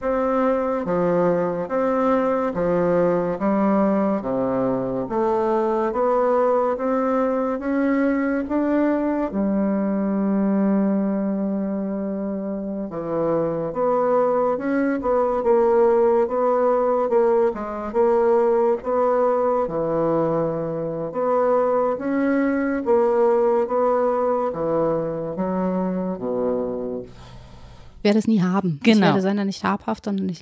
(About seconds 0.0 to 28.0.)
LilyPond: \new Staff \with { instrumentName = "bassoon" } { \time 4/4 \tempo 4 = 71 c'4 f4 c'4 f4 | g4 c4 a4 b4 | c'4 cis'4 d'4 g4~ | g2.~ g16 e8.~ |
e16 b4 cis'8 b8 ais4 b8.~ | b16 ais8 gis8 ais4 b4 e8.~ | e4 b4 cis'4 ais4 | b4 e4 fis4 b,4 | }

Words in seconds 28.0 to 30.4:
werde es nie haben. Ich Genau. werde seiner nicht habhaft, sondern ich